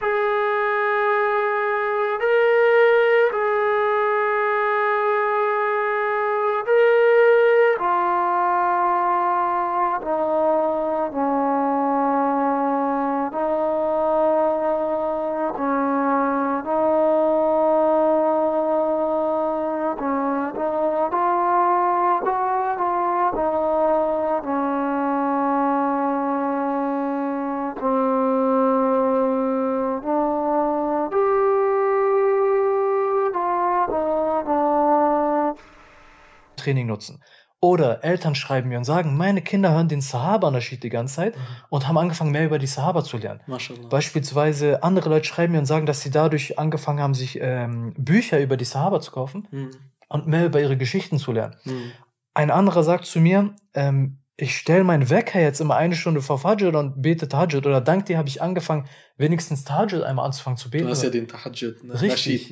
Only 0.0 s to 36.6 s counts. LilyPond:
\new Staff \with { instrumentName = "trombone" } { \time 4/4 \tempo 4 = 54 gis'2 ais'4 gis'4~ | gis'2 ais'4 f'4~ | f'4 dis'4 cis'2 | dis'2 cis'4 dis'4~ |
dis'2 cis'8 dis'8 f'4 | fis'8 f'8 dis'4 cis'2~ | cis'4 c'2 d'4 | g'2 f'8 dis'8 d'4 | }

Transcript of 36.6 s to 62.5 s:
Training nutzen. Oder Eltern schreiben mir und sagen, meine Kinder hören den Sahaba-Naschid die ganze Zeit mhm. und haben angefangen, mehr über die Sahaba zu lernen. Maschallah. Beispielsweise andere Leute schreiben mir und sagen, dass sie dadurch angefangen haben, sich ähm, Bücher über die Sahaba zu kaufen mhm. und mehr über ihre Geschichten zu lernen. Mhm. Ein anderer sagt zu mir, ähm, ich stelle meinen Wecker jetzt immer eine Stunde vor Fajr und bete Tahajjud. Oder dank dir habe ich angefangen, wenigstens Tahajjud einmal anzufangen zu beten. Du hast ja den Tahajjud, ne? Richtig, Rashid,